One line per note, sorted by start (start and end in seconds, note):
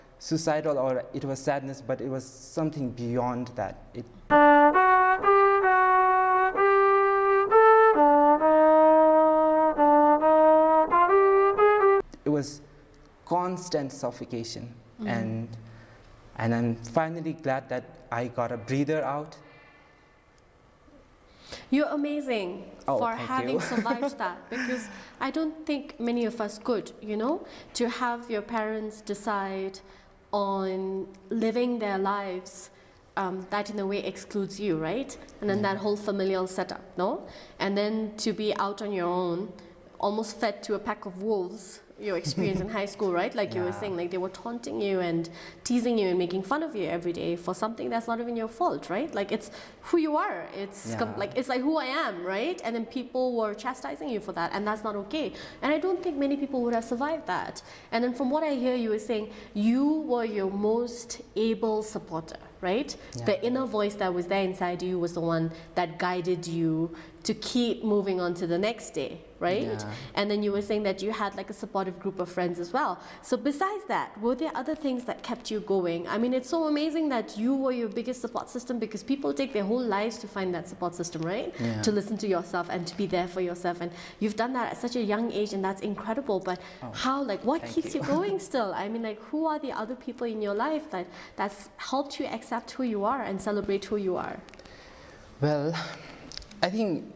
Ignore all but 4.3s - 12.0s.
4.30 4.73 D4
4.73 5.19 F#4
5.23 5.62 G4
5.62 6.53 F#4
6.56 7.47 G4
7.50 7.94 A4
7.94 8.39 D4
8.39 9.75 D#4
9.76 10.20 D4
10.20 10.88 D#4
10.91 11.09 F4
11.09 11.54 G4
11.57 11.80 G#4
11.80 12.00 G4